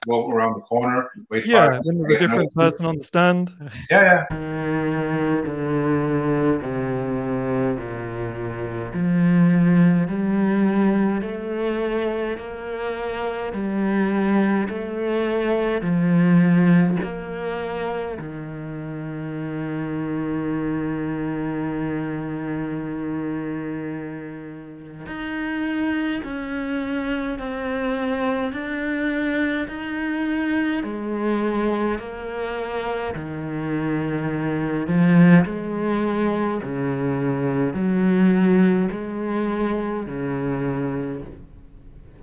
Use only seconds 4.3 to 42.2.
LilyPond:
\new Staff \with { instrumentName = "cello" } { \time 4/4 \tempo 4 = 52 dis4 d4 c4 ais,4 | f4 g4 a4 ais4 | g4 a4 f4 ais4 | dis1~ |
dis2 dis'4 cis'4 | c'4 d'4 dis'4 gis4 | ais4 dis4. f8 gis4 | cis4 fis4 gis4 cis4 | }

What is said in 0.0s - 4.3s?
go around the corner, wait yeah, five, then there's a different person on the stand. Yeah, yeah.